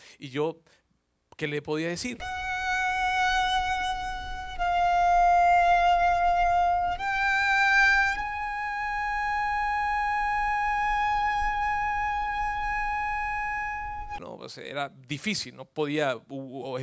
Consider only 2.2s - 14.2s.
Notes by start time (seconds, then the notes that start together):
2.20 F#5
4.57 F5
6.97 G5
8.17 G#5